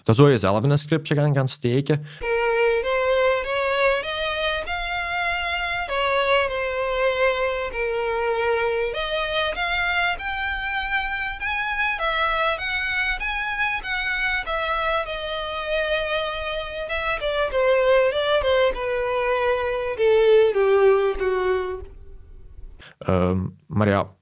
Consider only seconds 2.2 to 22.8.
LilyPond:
\new Staff \with { instrumentName = "violin" } { \time 4/4 \tempo 4 = 98 ais'4 c''4 cis''4 dis''4 | f''2 cis''4 c''4~ | c''4 ais'2 dis''4 | f''4 g''2 gis''4 |
e''4 fis''4 gis''4 fis''4 | e''4 dis''2. | e''8 d''8 c''4 d''8 c''8 b'4~ | b'4 a'4 g'4 fis'4 | }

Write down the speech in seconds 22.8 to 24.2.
Ehm, maar ja,